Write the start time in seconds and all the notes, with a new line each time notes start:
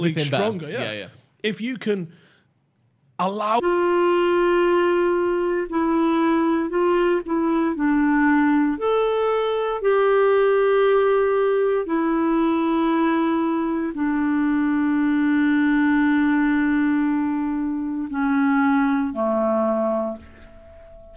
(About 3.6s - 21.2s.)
3.60 F4
5.69 E4
6.69 F4
7.25 E4
7.75 D4
8.78 A4
9.81 G4
11.85 E4
13.94 D4
18.10 C#4
19.13 A3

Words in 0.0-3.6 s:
leagues Everything better. stronger. Yeah. Yeah, yeah. If you can allow